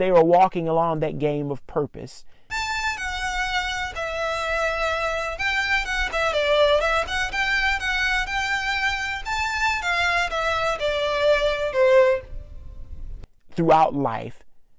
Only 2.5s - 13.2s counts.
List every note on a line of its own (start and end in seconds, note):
2.50 2.96 A5
2.96 3.92 F#5
3.95 5.38 E5
5.38 5.84 G5
5.84 6.08 F#5
6.12 6.33 E5
6.33 6.80 D5
6.80 7.04 E5
7.07 7.31 F#5
7.32 7.79 G5
7.79 8.26 F#5
8.26 9.22 G5
9.25 9.82 A5
9.82 10.30 F5
10.30 10.78 E5
10.79 11.72 D5
11.72 12.20 C5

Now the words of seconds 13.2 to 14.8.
throughout life,